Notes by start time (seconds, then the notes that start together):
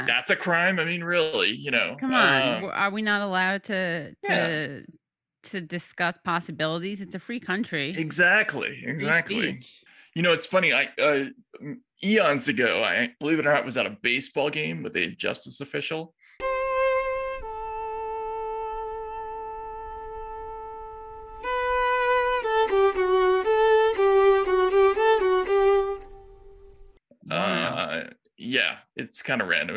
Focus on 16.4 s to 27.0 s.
16.40 C5
17.41 A4
21.43 B4
22.43 A4
22.70 G4
22.95 F#4
23.44 A4
23.96 G4
24.46 F#4
24.71 G4
24.96 A4
25.20 F#4
25.46 G4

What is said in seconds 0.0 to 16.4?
like that's a crime. I mean, really, you know. Come on, um, are we not allowed to to to discuss possibilities? It's a free country. Exactly, exactly. You know, it's funny. I uh, eons ago, I believe it or not, was at a baseball game with a justice official.